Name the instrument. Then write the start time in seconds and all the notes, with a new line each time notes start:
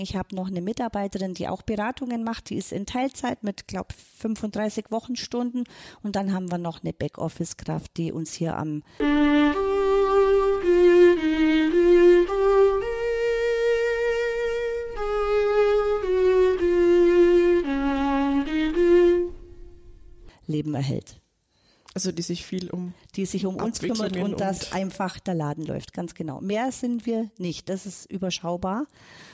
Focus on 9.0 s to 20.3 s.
viola
9.00 D4
9.53 G4
10.62 F4
11.16 D#4
11.71 F4
12.27 G4
12.81 A#4
14.96 G#4
16.02 F#4
16.59 F4
17.63 C#4
18.46 D#4
18.74 F4